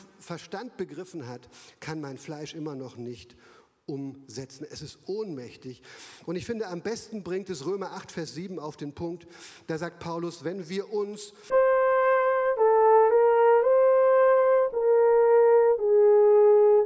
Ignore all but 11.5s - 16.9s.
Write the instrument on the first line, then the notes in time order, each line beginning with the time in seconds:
horn
11.50 C5
12.57 A4
13.10 A#4
13.62 C5
14.72 A#4
15.78 G#4